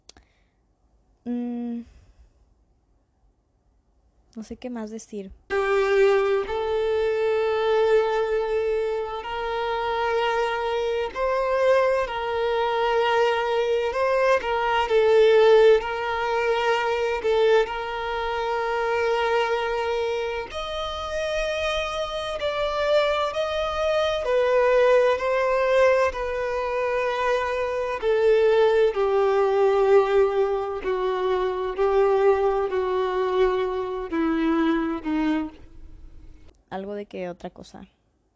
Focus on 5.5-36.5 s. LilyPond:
\new Staff \with { instrumentName = "violin" } { \time 4/4 \tempo 4 = 64 g'4 a'2. | ais'2 c''4 ais'4~ | ais'4 c''8 ais'8 a'4 ais'4~ | ais'8 a'8 ais'2. |
dis''2 d''4 dis''4 | b'4 c''4 b'2 | a'4 g'2 fis'4 | g'4 fis'4. e'4 dis'8 | }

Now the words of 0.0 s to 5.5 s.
no sé qué más decir